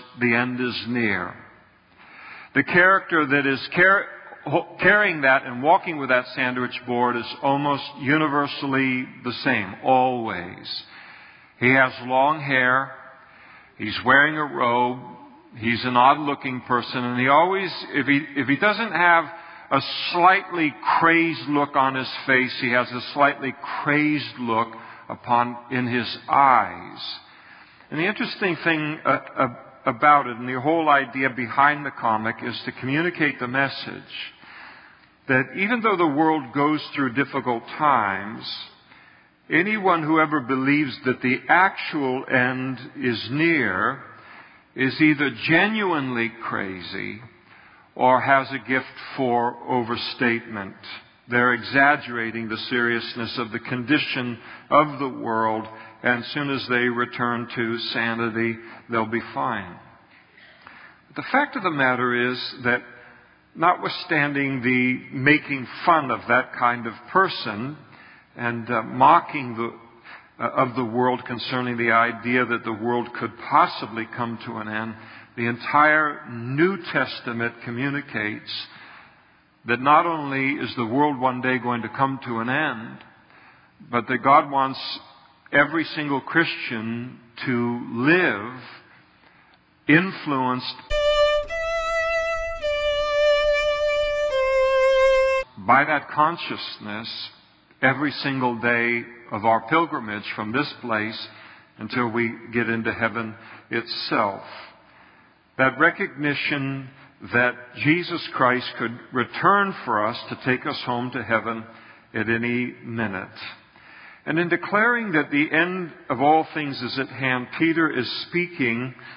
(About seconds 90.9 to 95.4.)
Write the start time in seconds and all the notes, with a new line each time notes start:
90.90 D5
91.49 E5
92.61 D5
94.30 C5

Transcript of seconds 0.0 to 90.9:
the end is near. The character that is car- carrying that and walking with that sandwich board is almost universally the same, always. He has long hair. He's wearing a robe. He's an odd looking person and he always, if he, if he doesn't have a slightly crazed look on his face, he has a slightly crazed look upon, in his eyes. And the interesting thing uh, uh, about it and the whole idea behind the comic is to communicate the message that even though the world goes through difficult times, anyone who ever believes that the actual end is near is either genuinely crazy or has a gift for overstatement. They're exaggerating the seriousness of the condition of the world, and as soon as they return to sanity, they'll be fine. The fact of the matter is that, notwithstanding the making fun of that kind of person and uh, mocking the, uh, of the world concerning the idea that the world could possibly come to an end, the entire New Testament communicates that not only is the world one day going to come to an end, but that God wants every single Christian to live influenced